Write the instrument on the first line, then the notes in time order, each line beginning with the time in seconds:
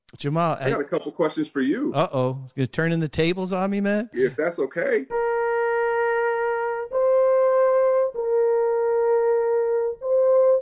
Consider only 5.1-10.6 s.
horn
5.10 A#4
6.91 C5
8.14 A#4
10.01 C5